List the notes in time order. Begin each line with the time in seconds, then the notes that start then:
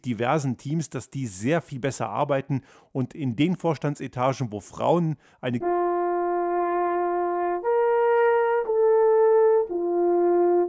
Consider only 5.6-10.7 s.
5.60 F4
7.62 A#4
8.65 A4
9.69 F4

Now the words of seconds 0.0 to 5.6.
diversen Teams, dass die sehr viel besser arbeiten und in den Vorstandsetagen, wo Frauen eine